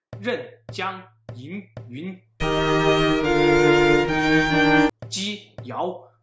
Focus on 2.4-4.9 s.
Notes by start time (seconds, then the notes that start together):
2.40 D#3 G4 A#4 D#5
3.22 D3 F4 F5
4.07 D#3 D#4 G5
4.50 D4